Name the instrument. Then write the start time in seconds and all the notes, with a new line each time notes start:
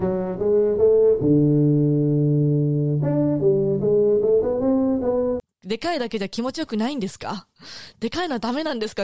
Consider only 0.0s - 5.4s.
tuba
0.00 F#3
0.39 G#3
0.78 A3
1.21 D3
3.02 D4
3.40 G3
3.81 G#3
4.22 A3
4.42 B3
4.60 C4
5.01 B3